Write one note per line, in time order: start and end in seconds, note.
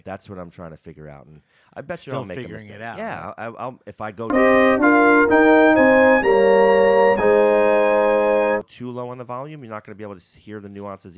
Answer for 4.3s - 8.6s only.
4.30 4.77 C4
4.30 4.81 G4
4.30 4.78 C5
4.30 4.79 D#5
4.77 5.25 D4
4.77 5.28 F4
4.77 5.74 A#4
4.77 5.29 F5
5.28 6.22 D#4
5.28 5.77 D#4
5.28 5.75 G5
5.74 6.22 C4
5.74 6.21 C5
5.74 6.23 G#5
6.22 7.17 G3
6.22 7.17 A#3
6.22 7.19 C#5
6.22 7.16 A#5
7.16 8.60 G#3
7.16 8.61 D#4
7.16 8.61 C5
7.16 8.59 G#5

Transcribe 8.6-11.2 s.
too low on the volume, you're not going to be able to hear the nuances